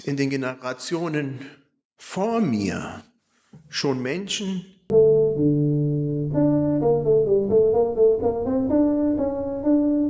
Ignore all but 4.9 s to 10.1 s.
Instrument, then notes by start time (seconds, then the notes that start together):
tuba
4.90 A3
5.35 D3
6.33 D4
6.81 A#3
7.04 A3
7.25 G3
7.49 A3
7.73 A#3
7.95 A3
8.22 A#3
8.45 C4
8.69 D4
9.17 C#4
9.63 D4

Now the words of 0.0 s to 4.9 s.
in den Generationen vor mir schon Menschen,